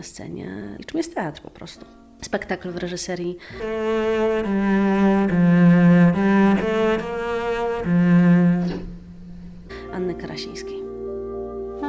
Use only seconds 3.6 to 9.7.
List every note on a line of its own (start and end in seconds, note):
3.60 4.44 A3
4.44 5.29 G3
5.30 6.14 F3
6.14 6.56 G3
6.60 6.99 A3
6.99 7.84 A#3
7.84 8.69 F3